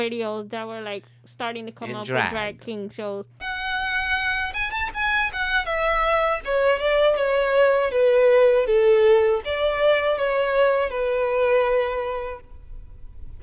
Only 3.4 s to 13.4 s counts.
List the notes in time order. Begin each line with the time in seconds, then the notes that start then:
3.40 F#5
4.53 G#5
4.71 A5
4.93 G#5
5.33 F#5
5.65 E5
6.44 C#5
6.79 D5
7.16 C#5
7.91 B4
8.66 A4
9.44 D5
10.17 C#5
10.90 B4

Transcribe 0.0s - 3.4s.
videos that were like starting to come In up drag. with drag king shows.